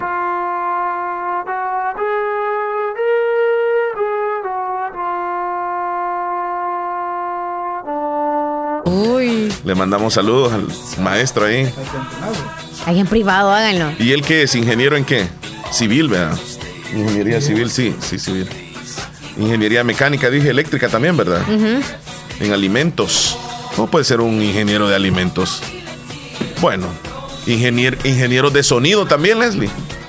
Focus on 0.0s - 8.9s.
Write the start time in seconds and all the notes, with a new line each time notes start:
0.00 F4
1.46 F#4
1.97 G#4
2.95 A#4
3.96 G#4
4.43 F#4
4.92 F4
7.84 D4